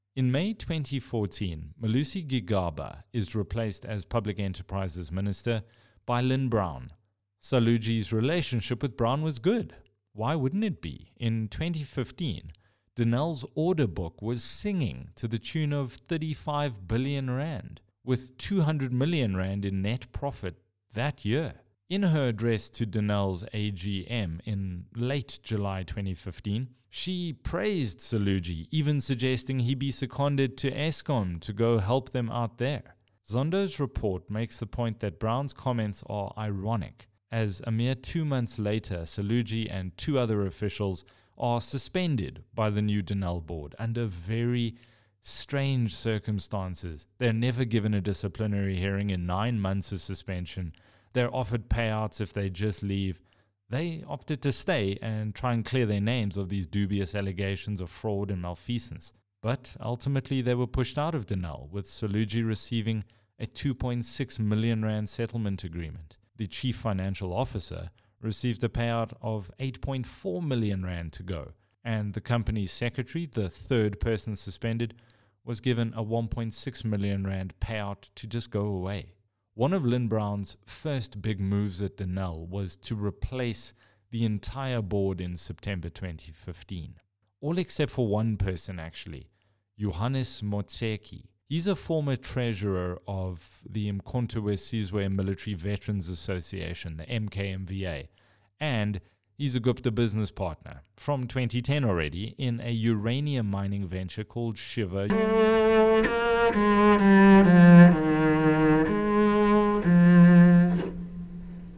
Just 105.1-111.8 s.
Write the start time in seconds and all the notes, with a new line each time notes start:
105.10 A3
106.06 A#3
106.54 G#3
106.99 G3
107.45 F3
107.92 D#3
108.87 G#3
109.84 F3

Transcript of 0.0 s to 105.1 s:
In May 2014, Malusi Gigaba is replaced as Public Enterprises Minister by Lynne Brown. Saloojee's relationship with Brown was good. Why wouldn't it be? In 2015, Denel's order book was singing to the tune of 35 billion rand, with 200 million rand in net profit that year. In her address to Denel's AGM in late July 2015, she praised Saloojee, even suggesting he be seconded to Eskom to go help them out there. Zondo's report makes the point that Brown's comments are ironic, as a mere two months later, Saloojee and two other officials are suspended by the new Denel board under very strange circumstances. They're never given a disciplinary hearing in nine months of suspension they're offered payouts if they just leave. They opted to stay and try and clear their names of these dubious allegations of fraud and malfeasance. But ultimately, they were pushed out of Denel, with Saloojee receiving a 2.6 million rand settlement agreement. The chief financial officer received a payout of 8.4 million rand to go, and the company's secretary, the third person suspended, was given a 1.6 million rand payout to just go away. One of Lynne Brown's first big moves at Denel was to replace the entire board in September 2015. All except for one person, actually, Johannes Motseki. He's a former treasurer of the Umkhonto Sizwe Military Veterans Association, the MKMVA, and he's a Gupta business partner from 2010 already in a uranium mining venture called Shiva